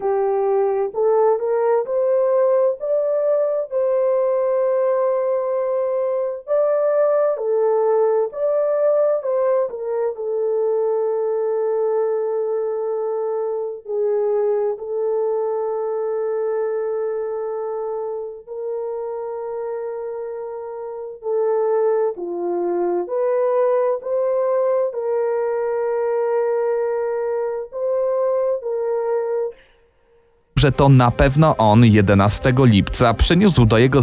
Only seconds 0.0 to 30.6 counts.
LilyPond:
\new Staff \with { instrumentName = "horn" } { \time 4/4 \tempo 4 = 65 g'4 a'8 ais'8 c''4 d''4 | c''2. d''4 | a'4 d''4 c''8 ais'8 a'4~ | a'2. gis'4 |
a'1 | ais'2. a'4 | f'4 b'4 c''4 ais'4~ | ais'2 c''4 ais'4 | }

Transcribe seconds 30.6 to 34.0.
że to na pewno on 11 lipca przyniósł do jego